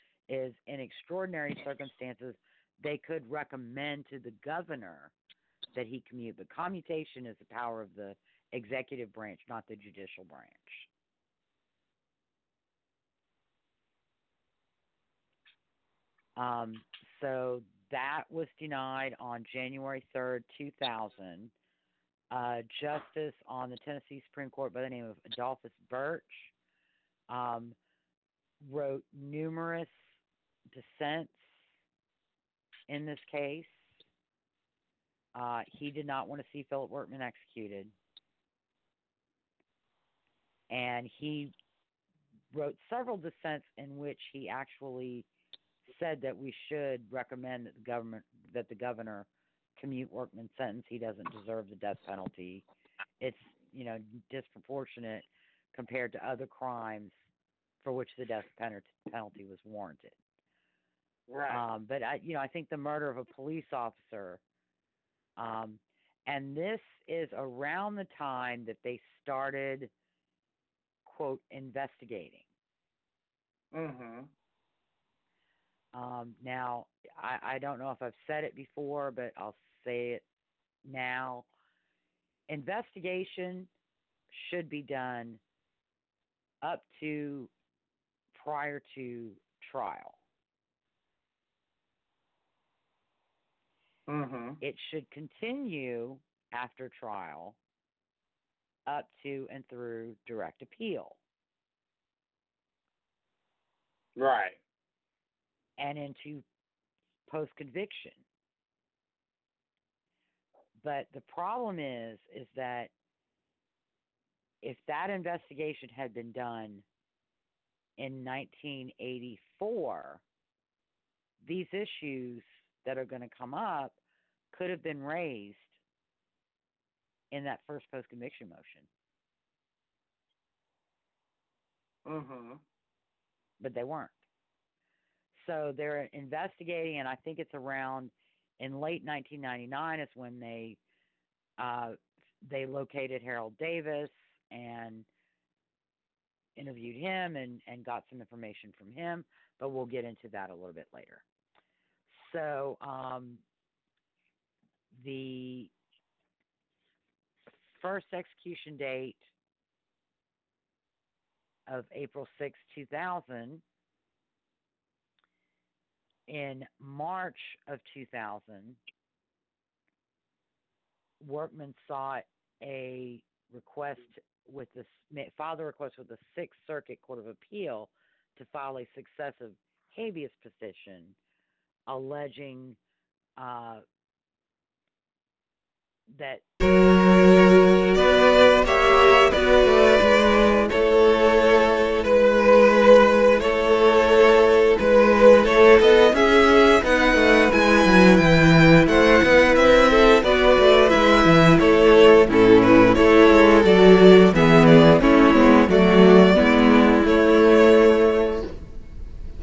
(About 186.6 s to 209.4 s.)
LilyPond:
<<
  \new Staff \with { instrumentName = "violin" } { \time 4/4 \tempo 4 = 88 cis''2 d''4 e''4 | d''2 cis''2 | b'2 cis''2 | b'4 cis''8 dis''8 e''4 fis''4 |
gis''4 g''4 fis''4 e''4 | d''4 e''4 cis''4 a'8 b'8 | cis''4 d''4 e''8 d''8 cis''4 | d''2 cis''2 | }
  \new Staff \with { instrumentName = "violin" } { \time 4/4 ais'2 b'4 cis''4 | b'2 a'2 | b'2 a'2 | b'4 a'4 gis'4 b'4~ |
b'2 c''8 b'4 a'8 | b'2 a'4 e'4 | a'2 gis'4 e'4 | fis'4 e'2. | }
  \new Staff \with { instrumentName = "viola" } { \time 4/4 fis'2. g'4 | fis'4 e'2.~ | e'1~ | e'2. dis'4 |
e'1 | fis'4 e'2 cis'4 | e'4 fis'4 b4 cis'8 b8 | a4 b4 a2 | }
  \new Staff \with { instrumentName = "cello" } { \time 4/4 fis2 b4 ais4 | b8 a8 gis4 a2 | gis2 a2 | gis4 a8 b8 cis'4 b8 a8 |
gis8 fis8 e4 a8 b8 c'4 | b8 a8 gis8 e8 a4 a,4 | a8 gis8 fis4 e4 a8 gis8 | fis4 gis4 a2 | }
>>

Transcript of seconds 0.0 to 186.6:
is in extraordinary circumstances they could recommend to the governor that he commute, but commutation is the power of the executive branch, not the judicial branch. Um, so that was denied on January 3rd, 2000. Uh, justice on the Tennessee Supreme Court by the name of Adolphus Birch um, wrote numerous dissents in this case. Uh, he did not want to see Philip Workman executed. And he wrote several dissents in which he actually said that we should recommend that the government that the governor commute Workman's sentence. He doesn't deserve the death penalty. It's you know disproportionate compared to other crimes for which the death penalty was warranted. Right. Um, but I, you know, I think the murder of a police officer, um, and this is around the time that they started, quote, investigating. Mm-hmm. Um, now, I, I don't know if I've said it before, but I'll say it Now, investigation should be done up to prior to trial. Mm-hmm. It should continue after trial up to and through direct appeal Right. And into post conviction. But the problem is is that if that investigation had been done in 1984, these issues that are going to come up could have been raised in that first post conviction motion, Mm-hmm. but they weren't. So they're investigating, and I think it's around in late 1999 is when they uh, they located Harold Davis and interviewed him and, and got some information from him, but we'll get into that a little bit later. So um, the first execution date of April 6, 2000, in March of 2000, Workman sought a request with the filed a request with the Sixth Circuit Court of Appeal to file a successive habeas petition alleging uh, that